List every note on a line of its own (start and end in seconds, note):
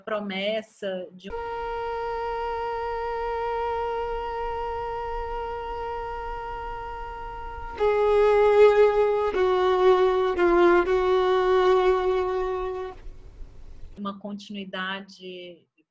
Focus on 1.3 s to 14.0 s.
1.30 7.77 A#4
7.78 9.33 G#4
9.34 10.36 F#4
10.36 10.85 F4
10.85 12.92 F#4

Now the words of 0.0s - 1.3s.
promessa de